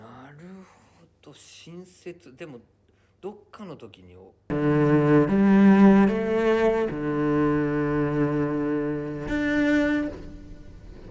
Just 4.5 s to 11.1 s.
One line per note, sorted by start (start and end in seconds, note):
4.50 5.28 D3
5.28 6.08 G3
6.08 6.88 A3
6.90 9.28 D3
9.28 10.08 D4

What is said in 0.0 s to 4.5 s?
なるほど。親切。でもどっかの時にお